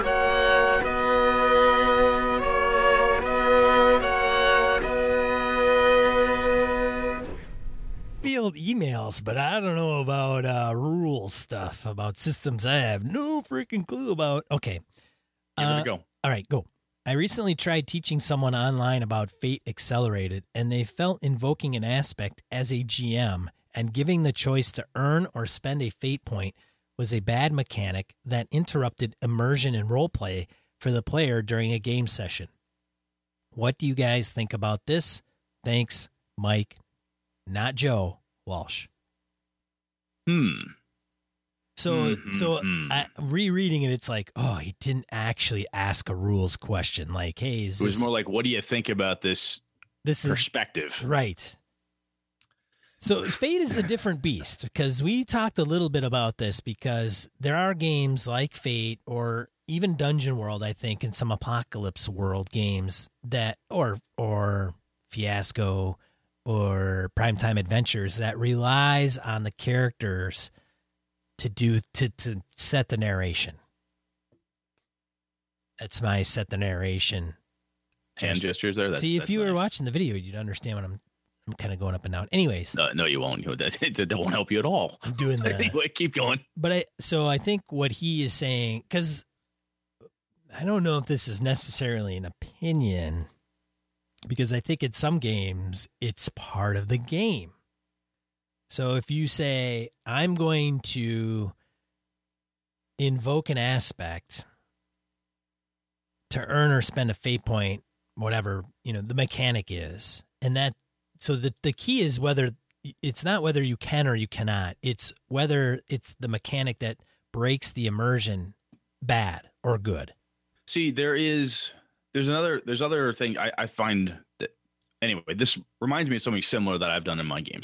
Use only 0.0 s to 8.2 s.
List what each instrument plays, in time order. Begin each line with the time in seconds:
0.00 cello A#3, trombone F#4, violin C#5, oboe F#5
0.81 cello B3, violin B4, oboe D#5
2.38 cello A#3, violin C#5, oboe C#5
3.19 cello B3, violin B4, oboe D#5
4.00 cello A#3, violin C#5, oboe F#5
4.82 cello B3, violin B4, oboe D#5